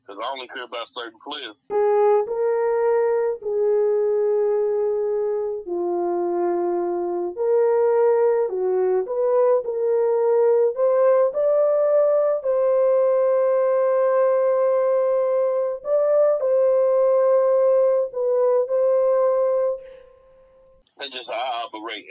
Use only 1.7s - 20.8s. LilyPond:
\new Staff \with { instrumentName = "horn" } { \time 4/4 \tempo 4 = 106 gis'4 ais'2 gis'4~ | gis'2. f'4~ | f'2 ais'2 | fis'4 b'4 ais'2 |
c''4 d''2 c''4~ | c''1~ | c''4 d''4 c''2~ | c''4 b'4 c''2 | }